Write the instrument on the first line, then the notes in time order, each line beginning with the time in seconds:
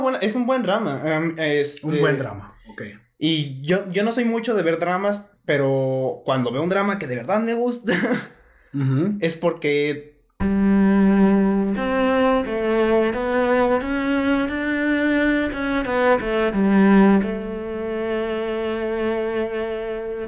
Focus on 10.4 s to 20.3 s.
cello
10.40 G3
11.76 C4
12.45 A3
13.13 B3
13.81 C#4
14.48 D4
15.52 C#4
15.85 B3
16.20 A3
16.52 G3
17.22 A3